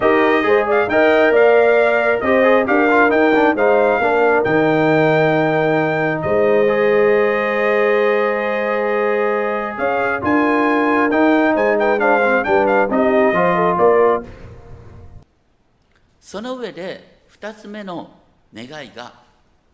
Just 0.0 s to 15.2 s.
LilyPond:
<<
  \new Staff \with { instrumentName = "trumpet" } { \time 4/4 \tempo 4 = 135 dis''4. f''8 g''4 f''4~ | f''4 dis''4 f''4 g''4 | f''2 g''2~ | g''2 dis''2~ |
dis''1~ | dis''2 f''4 gis''4~ | gis''4 g''4 gis''8 g''8 f''4 | g''8 f''8 dis''2 d''4 | }
  \new Staff \with { instrumentName = "horn" } { \time 4/4 ais'4 c''8 d''8 dis''4 d''4~ | d''4 c''4 ais'2 | c''4 ais'2.~ | ais'2 c''2~ |
c''1~ | c''2 cis''4 ais'4~ | ais'2 c''8 b'8 c''4 | b'4 g'4 c''8 a'8 ais'4 | }
  \new Staff \with { instrumentName = "trombone" } { \time 4/4 g'4 gis'4 ais'2~ | ais'4 g'8 gis'8 g'8 f'8 dis'8 d'8 | dis'4 d'4 dis'2~ | dis'2. gis'4~ |
gis'1~ | gis'2. f'4~ | f'4 dis'2 d'8 c'8 | d'4 dis'4 f'2 | }
  \new Staff \with { instrumentName = "tuba" } { \time 4/4 dis'4 gis4 dis'4 ais4~ | ais4 c'4 d'4 dis'4 | gis4 ais4 dis2~ | dis2 gis2~ |
gis1~ | gis2 cis'4 d'4~ | d'4 dis'4 gis2 | g4 c'4 f4 ais4 | }
>>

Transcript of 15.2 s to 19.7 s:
その上で2つ目の 願いが